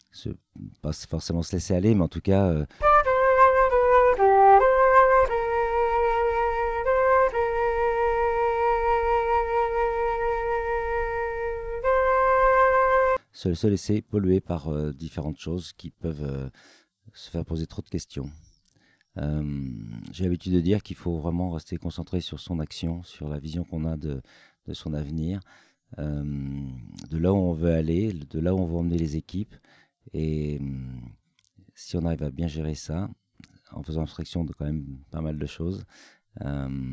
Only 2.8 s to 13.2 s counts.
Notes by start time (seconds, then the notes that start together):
2.81 D5
3.04 C5
3.70 B4
4.18 G4
4.59 C5
5.28 A#4
6.84 C5
7.32 A#4
11.83 C5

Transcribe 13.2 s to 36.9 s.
se, se, laisser polluer par euh, différentes choses qui peuvent euh, se faire poser trop de questions. J'ai l'habitude de dire qu'il faut vraiment rester concentré sur son action, sur la vision qu'on a de, de, son avenir, de là où on veut aller, de là où on veut emmener les équipes. Et si on arrive à bien gérer ça, en faisant abstraction de quand même pas mal de choses,